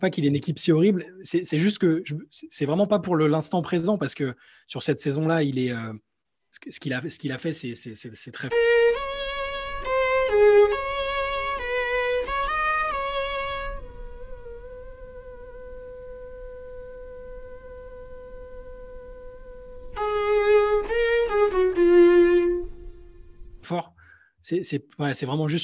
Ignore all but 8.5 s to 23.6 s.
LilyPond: \new Staff \with { instrumentName = "viola" } { \time 4/4 \tempo 4 = 136 ais'4 cis''2 c''4 | gis'4 cis''2 b'4~ | b'8 cis''8 dis''4 cis''2 | b'1~ |
b'1~ | b'1~ | b'2 gis'2 | ais'4 gis'8 fis'8 f'2 | }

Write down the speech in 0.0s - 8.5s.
pas qu'il ait une équipe si horrible. C'est juste que c'est vraiment pas pour l'instant présent parce que sur cette saison-là, il est euh, ce qu'il a, ce qu'il a fait, c'est très